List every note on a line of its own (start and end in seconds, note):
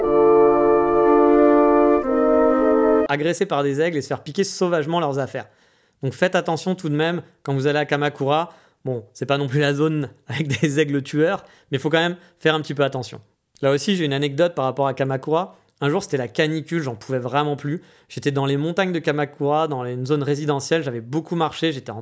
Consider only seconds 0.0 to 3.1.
0.00 1.03 D3
0.00 2.04 F4
0.00 2.03 A4
0.00 2.05 D5
1.03 2.01 D4
2.01 3.03 C4
2.01 2.56 A#4
2.01 3.06 D#5
2.08 3.06 D#4
2.58 3.06 A4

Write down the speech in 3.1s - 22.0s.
agresser par des aigles et se faire piquer sauvagement leurs affaires. Donc faites attention tout de même quand vous allez à Kamakura. Bon, c'est pas non plus la zone avec des aigles tueurs, mais il faut quand même faire un petit peu attention. Là aussi, j'ai une anecdote par rapport à Kamakura. Un jour, c'était la canicule, j'en pouvais vraiment plus. J'étais dans les montagnes de Kamakura, dans une zone résidentielle, j'avais beaucoup marché, j'étais en